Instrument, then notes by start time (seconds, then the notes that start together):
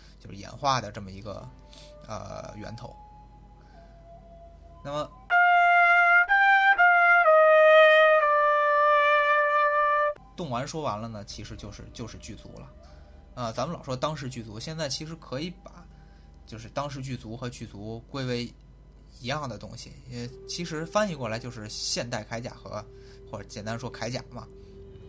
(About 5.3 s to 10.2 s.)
trumpet
5.30 F5
6.28 G5
6.77 F5
7.24 D#5
8.20 D5